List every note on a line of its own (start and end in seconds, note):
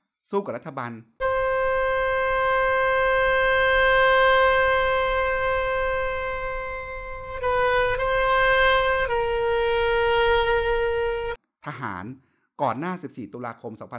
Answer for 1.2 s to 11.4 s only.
1.20 7.42 C5
7.42 7.98 B4
7.98 9.08 C5
9.08 11.35 A#4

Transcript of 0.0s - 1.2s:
สู้กับรัฐบาล